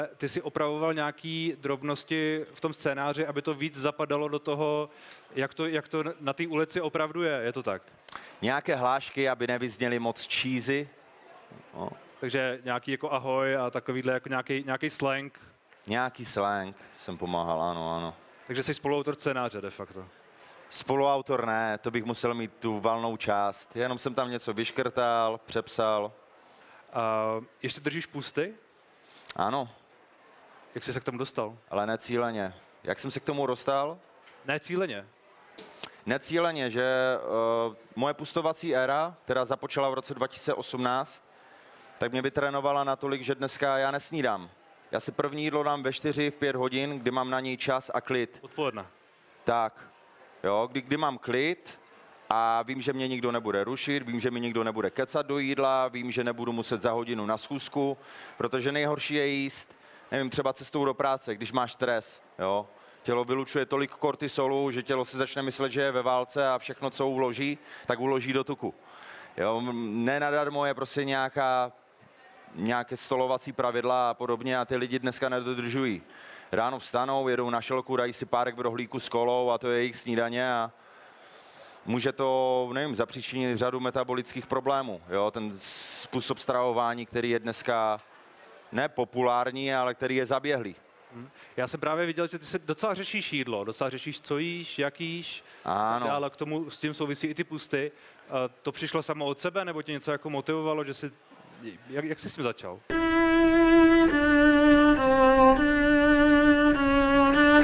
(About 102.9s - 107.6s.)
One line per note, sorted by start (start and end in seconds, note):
102.90 104.09 E4
104.10 104.97 D4
104.97 105.56 C4
105.56 106.75 D4
106.75 107.34 C#4
107.34 107.64 D4